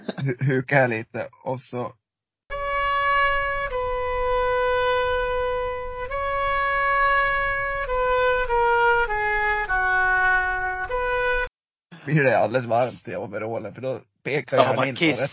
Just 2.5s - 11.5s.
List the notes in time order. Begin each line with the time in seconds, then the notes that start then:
2.50 C#5
3.71 B4
6.09 C#5
7.87 B4
8.48 A#4
9.07 G#4
9.68 F#4
10.89 B4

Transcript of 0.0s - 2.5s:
hu- hukar jag lite och så